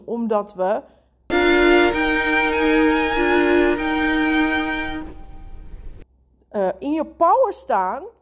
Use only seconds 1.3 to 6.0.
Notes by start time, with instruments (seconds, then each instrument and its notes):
1.30 cello D4, viola F4, violin A#4 F5
1.92 viola D#4, cello D#4, violin G5
2.52 violin G#5
3.16 cello D4, viola F4
3.77 viola D#4, cello D#4, violin G5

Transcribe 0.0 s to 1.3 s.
Omdat we